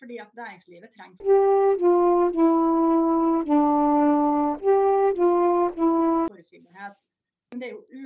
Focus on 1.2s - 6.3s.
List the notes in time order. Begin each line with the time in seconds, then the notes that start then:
1.20 G4
1.76 F4
2.30 E4
3.43 D4
4.59 G4
5.13 F4
5.73 E4